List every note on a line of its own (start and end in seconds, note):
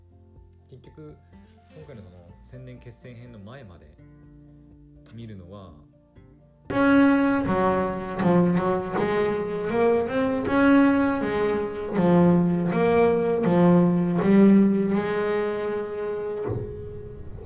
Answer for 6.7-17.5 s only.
6.70 7.45 C#4
7.46 8.21 F#3
8.22 8.57 F3
8.57 8.95 F#3
8.97 9.70 G#3
9.70 10.08 A#3
10.08 10.45 C4
10.46 11.21 C#4
11.21 11.96 G#3
11.96 12.71 F3
12.72 13.44 A#3
13.44 14.19 F3
14.22 14.95 G3
14.95 16.45 G#3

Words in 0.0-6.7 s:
結局今回のその千年決戦編の前まで見るのは